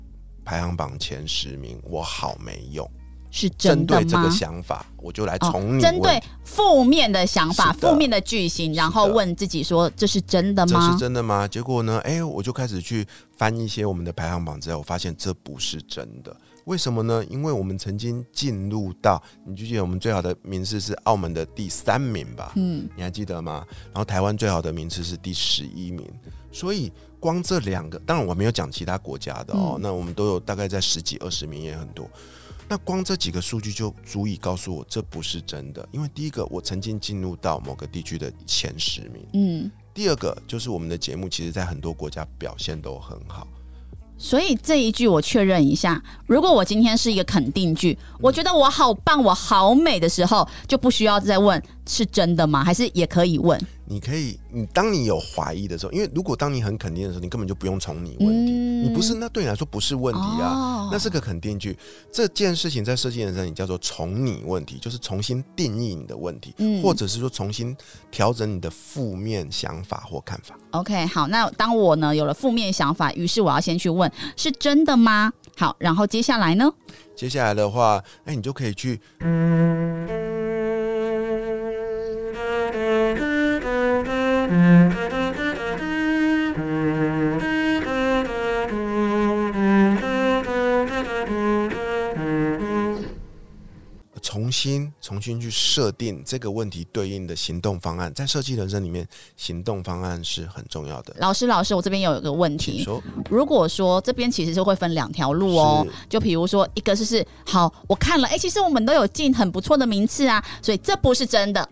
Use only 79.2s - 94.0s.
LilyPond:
\new Staff \with { instrumentName = "cello" } { \time 4/4 \tempo 4 = 139 e2 a2~ | a2.~ a16 ais8.~ | ais16 a4 d'4 b4 c'8.~ | c'16 f4 ais8 c'8 d'8 ais8 dis'8.~ |
dis'4 dis2 dis'4 | c'4 ais4 gis2 | g4 c'4 b4 c'8 ais8 | gis4 ais4 dis4 gis4 | }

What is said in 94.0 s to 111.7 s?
重新重新去设定这个问题对应的行动方案。在设计人生里面，行动方案是很重要的。老师，老师，我这边有一个问题，说，如果说这边其实是会分两条路哦，就比如说一个就是好，我看了，哎、其实我们都有进很不错的名次啊，所以这不是真的。